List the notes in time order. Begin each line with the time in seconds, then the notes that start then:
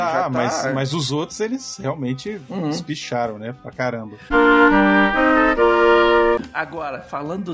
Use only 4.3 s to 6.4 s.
4.30 A#3 D4 F4 A#4
4.69 G3 G4
5.11 C4 D#4 D#5
5.34 A4
5.55 A#3 F4 A#4 D5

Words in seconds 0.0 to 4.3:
tá, tá- mas, mas os outros eles realmente Uhum. espicharam, né? Pra caramba.